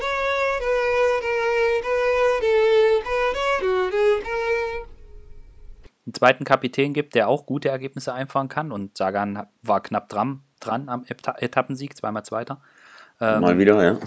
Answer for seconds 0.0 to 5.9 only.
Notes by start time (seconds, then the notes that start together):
0.00 C#5
0.60 B4
1.21 A#4
1.82 B4
2.40 A4
3.05 B4
3.34 C#5
3.61 F#4
3.91 G#4
4.23 A#4